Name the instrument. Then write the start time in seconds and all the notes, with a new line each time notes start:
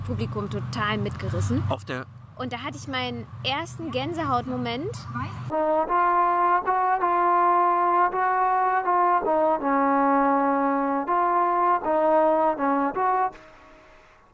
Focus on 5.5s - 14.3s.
trombone
5.50 D#4
5.88 F4
6.65 F#4
7.00 F4
8.12 F#4
8.84 F4
9.24 D#4
9.60 C#4
11.07 F4
11.84 D#4
12.57 C#4
12.94 F#4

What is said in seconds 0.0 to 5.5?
Publikum total mitgerissen. Auf der Und da hatte ich meinen ersten Gänsehautmoment,